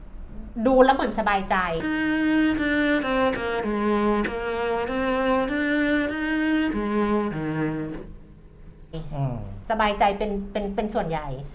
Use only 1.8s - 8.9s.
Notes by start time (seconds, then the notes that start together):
1.80 D#4
2.57 D4
3.02 C4
3.35 A#3
3.63 G#3
4.26 A#3
4.87 C4
5.48 D4
6.09 D#4
6.73 G#3
7.31 D#3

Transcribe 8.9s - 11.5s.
อืมสบายใจเป็นเป็นเป็นส่วนใหญ่